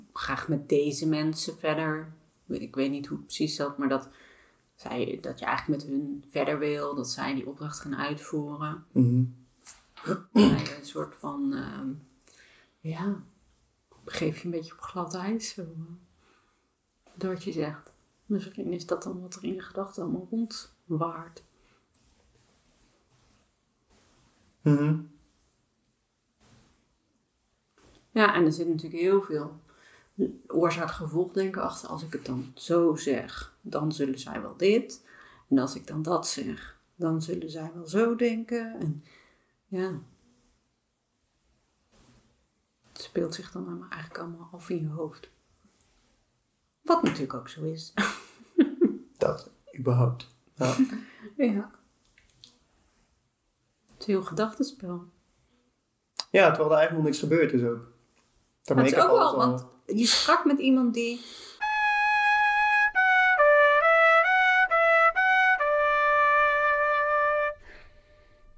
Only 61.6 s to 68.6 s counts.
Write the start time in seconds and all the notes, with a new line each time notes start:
61.60 G#5
62.94 F#5
63.38 D5
63.81 E5
64.24 F#5
64.69 E5
65.15 F#5
65.59 D5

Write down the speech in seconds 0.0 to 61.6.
graag met deze mensen verder. Ik weet niet hoe het precies zat, maar dat, zij, dat je eigenlijk met hun verder wil. Dat zij die opdracht gaan uitvoeren. Dat je een soort van. ehm, ja, begeef je een beetje op glad ijs. Zo, door wat je zegt. Misschien is dat dan wat er in je gedachten allemaal rondwaart. Mhm. Ja, en er zit natuurlijk heel veel oorzaak-gevolgdenken achter. Als ik het dan zo zeg, dan zullen zij wel dit. En als ik dan dat zeg, dan zullen zij wel zo denken. En ja, het speelt zich dan eigenlijk allemaal af in je hoofd. Wat natuurlijk ook zo is. Dat, überhaupt. Ja. ja. Het is heel gedachtenspel. ja, terwijl er eigenlijk nog niks gebeurd is ook. Maar Daarmee het ik is heb ook wel, want je sprak met iemand die